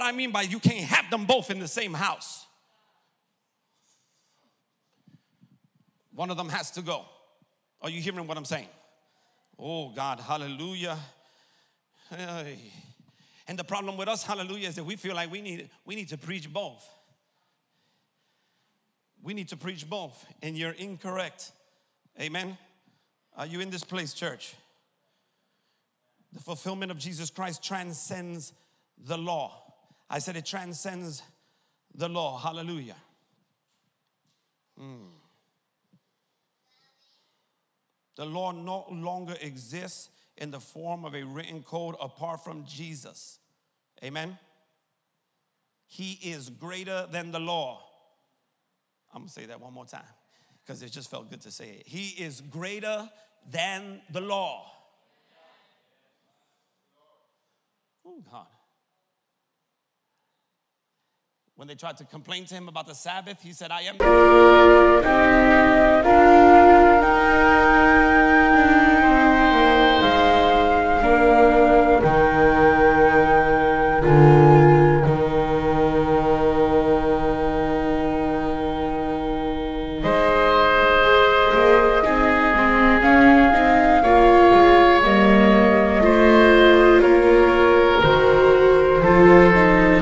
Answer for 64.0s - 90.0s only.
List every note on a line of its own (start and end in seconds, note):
64.00 65.04 A#3
64.00 65.01 F4
64.00 65.00 A#4
64.00 65.02 D5
65.01 66.04 C4
65.01 66.01 D#4
65.01 66.03 G4
65.01 66.02 D#5
66.02 67.03 D4
66.02 67.00 F4
66.02 69.01 A#4
66.02 67.02 F5
67.00 71.00 D#4
67.00 68.53 D#4
67.00 70.01 G5
68.54 69.03 D4
69.01 69.51 C4
69.01 71.01 C5
69.51 70.01 A#3
70.01 71.02 G#3
70.01 72.01 F5
71.01 72.02 A#3
71.01 72.01 D4
71.01 80.02 A#4
72.02 74.04 D#3
72.02 74.01 D#4
72.02 74.02 G5
74.01 75.05 D3
74.01 75.01 F4
74.01 75.03 G#5
75.03 80.03 D#3
75.03 81.03 D#4
75.03 80.01 G5
80.01 81.53 G#3
80.01 82.04 C5
80.01 83.01 D#5
81.03 82.03 G#4
81.54 82.04 A#3
82.03 82.54 C4
82.03 82.53 D#4
82.03 84.02 G#4
82.54 83.03 G#3
82.54 83.01 C4
83.01 83.51 C#4
83.01 83.53 C#4
83.01 85.02 F5
83.52 84.02 C4
83.52 84.02 D#4
84.02 84.52 A#3
84.02 85.03 F4
84.02 86.02 C#5
84.54 85.03 G#3
85.02 86.00 G3
85.02 86.01 A#3
85.02 87.00 D#5
86.00 87.00 A3
86.00 88.01 F4
86.00 87.02 C5
87.00 88.02 A#3
87.00 89.02 A#4
87.00 88.00 C#5
88.02 89.01 D#3
88.02 89.03 F#4
88.02 90.02 C5
89.01 90.01 F3
89.01 89.53 F4
89.01 90.02 A4
89.54 90.02 D#4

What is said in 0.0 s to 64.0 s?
I mean by you can't have them both in the same house. One of them has to go. Are you hearing what I'm saying? Oh, God, hallelujah. Hey. And the problem with us, hallelujah, is that we feel like we need, we need to preach both. We need to preach both, and you're incorrect. Amen. Are you in this place, church? The fulfillment of Jesus Christ transcends the law. I said it transcends the law. Hallelujah. Hmm. The law no longer exists in the form of a written code apart from Jesus. Amen. He is greater than the law. I'm gonna say that one more time because it just felt good to say it. He is greater than the law. Oh, God. When they tried to complain to him about the Sabbath, he said, I am